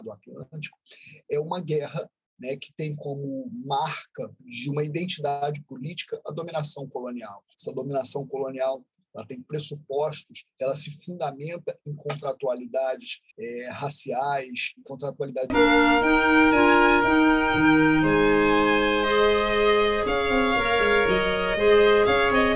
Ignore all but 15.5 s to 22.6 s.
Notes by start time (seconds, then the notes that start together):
15.50 A#3 D4 A#4 F5
16.01 D#4 G5
16.51 D4 F4 G#5
17.02 D#4 G5
17.54 D#3
18.02 G#3 C5 G#5
19.03 G#4 D#5
20.05 C#4 C#5 F5
20.30 C4
20.56 A#3 A#4
20.79 G#3
21.07 F#3 D#5
21.55 G#3 G#4 C5
22.05 C#4 C#5 F5
22.31 C4 D#5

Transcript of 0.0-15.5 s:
do Atlântico, é uma guerra né, que tem como marca de uma identidade política a dominação colonial. Essa dominação colonial ela tem pressupostos, ela se fundamenta em contratualidades é, raciais, em contratualidade